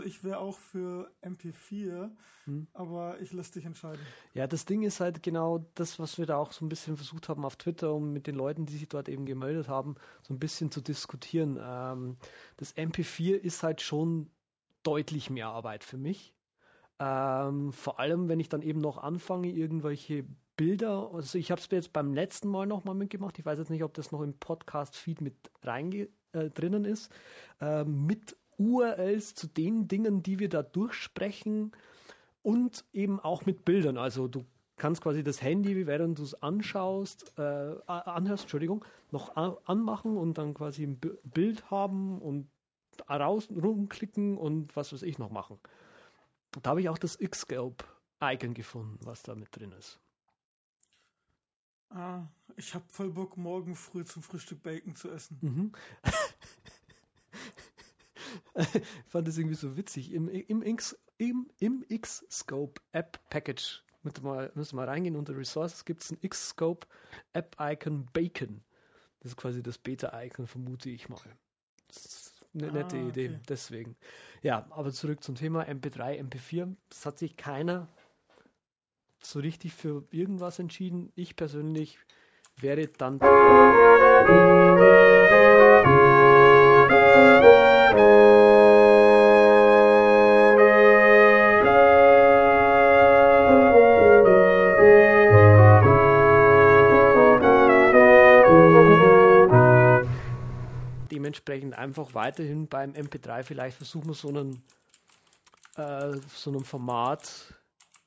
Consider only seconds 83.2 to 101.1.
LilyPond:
<<
  \new Staff \with { instrumentName = "trumpet" } { \time 4/4 \tempo 4 = 114 cis''2. dis''4~ | dis''4 cis''2 f''4 | g''4 gis''2.~ | gis''2 dis''2 |
f''1~ | f''4 dis''2. | cis''2. fis''8 e''8 | dis''4 cis''2 b'4 | }
  \new Staff \with { instrumentName = "horn" } { \time 4/4 gis'4 ais'8 c''8 cis''2 | c''4 gis'2 cis''4~ | cis''4 c''2.~ | c''1 |
cis''1~ | cis''2. c''4 | gis'2. fis'4~ | fis'4 gis'4 fis'2 | }
  \new Staff \with { instrumentName = "trombone" } { \time 4/4 f'4. fis'8 gis'4 ais'4 | gis'8 fis'8 f'2 gis'4 | ais'4 dis'2.~ | dis'2 gis'2~ |
gis'1 | ais'2 gis'4. fis'8 | e'2~ e'8 dis'8 cis'4 | b4. ais16 gis16 ais4 dis'4 | }
  \new Staff \with { instrumentName = "tuba" } { \time 4/4 cis'8 c'8 ais4 f4 fis4 | gis4 cis2 cis'8 c'8 | ais4 gis2.~ | gis1 |
cis'2.~ cis'8 c'8 | ais8 gis8 fis4 gis4 gis,4 | cis2 cis'8 b8 ais4 | b4 e4 fis4 b,4 | }
>>